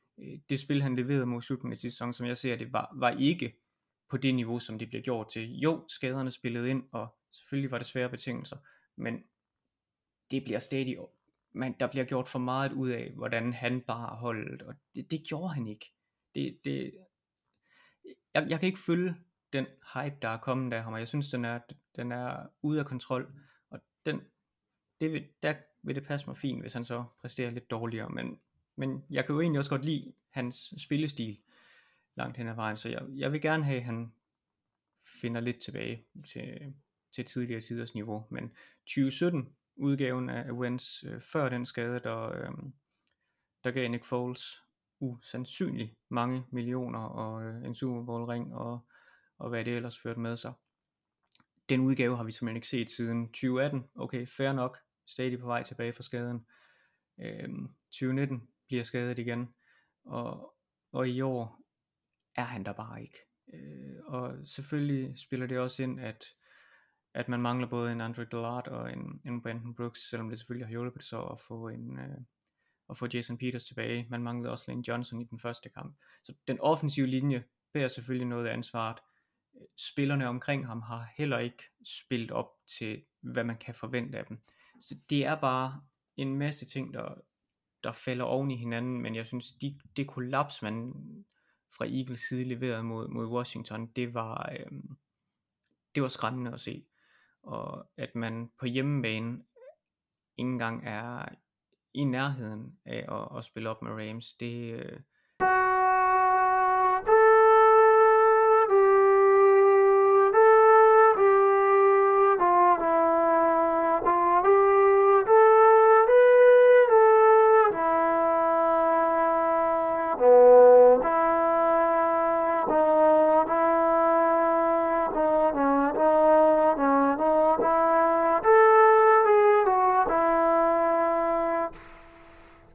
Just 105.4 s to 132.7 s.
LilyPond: \new Staff \with { instrumentName = "trombone" } { \time 4/4 \tempo 4 = 73 fis'2 a'2 | g'2 a'4 g'4~ | g'8 f'8 e'4. f'8 g'4 | a'4 b'4 a'4 e'4~ |
e'2 b4 e'4~ | e'4 dis'4 e'2 | dis'8 cis'8 dis'4 cis'8 dis'8 e'4 | a'4 gis'8 fis'8 e'2 | }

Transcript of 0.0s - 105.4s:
Øh, det spil han leverede mod slutningen af sidste sæson, som jeg ser det, var, var ikke på det niveau, som det bliver gjort til. Jo, skaderne spillede ind, og selvfølgelig var det svære betingelser, men det bliver stadig, man, der bliver gjort for meget ud af, hvordan han bare holdt, og det, det gjorde han ikke. Det, det, jeg, jeg kan ikke følge den hype, der er kommet af ham, og jeg synes, den er, den er ude af kontrol, og den, det vil, der vil det passe mig fint, hvis han så præsterer lidt dårligere, men, men jeg kan jo egentlig også godt lide hans spillestil, langt hen ad vejen. Så jeg, jeg vil gerne have, at han finder lidt tilbage til, til tidligere tiders niveau. Men 2017 udgaven af Wentz øh, før den skade, der, øh, der gav Nick Foles usandsynligt mange millioner og øh, en Super Bowl ring og, og hvad det ellers førte med sig. Den udgave har vi simpelthen ikke set siden 2018. Okay, fair nok. Stadig på vej tilbage fra skaden. Øh, 2019 bliver skadet igen. Og, og i år er han der bare ikke. Øh, og selvfølgelig spiller det også ind, at, at man mangler både en Andre Dillard og en, en Brandon Brooks, selvom det selvfølgelig har hjulpet så at få en, øh, at få Jason Peters tilbage. Man manglede også Lane Johnson i den første kamp. Så den offensive linje bærer selvfølgelig noget af ansvaret. Spillerne omkring ham har heller ikke spillet op til, hvad man kan forvente af dem. Så det er bare en masse ting, der, der falder oven i hinanden, men jeg synes, de, det kollaps, man fra Eagles side leverede mod, mod Washington, det var, øhm, det var skræmmende at se. Og at man på hjemmebane ikke engang er i nærheden af at, at spille op med Rams, det, øh,